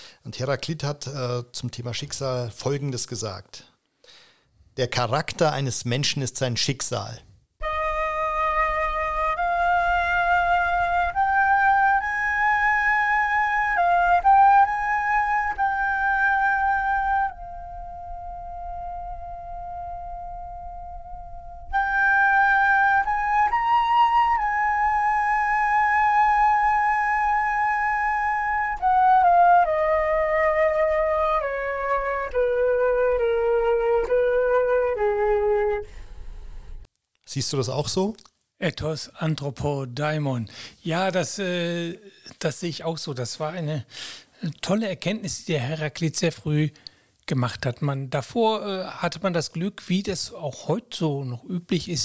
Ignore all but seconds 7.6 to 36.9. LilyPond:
\new Staff \with { instrumentName = "flute" } { \time 4/4 \tempo 4 = 68 dis''2 f''2 | g''4 gis''2 f''8 g''8 | gis''4 g''2 f''4~ | f''1 |
g''4. gis''8 ais''4 gis''4~ | gis''1 | fis''8 f''8 dis''2 cis''4 | b'4 ais'4 b'4 gis'4 | }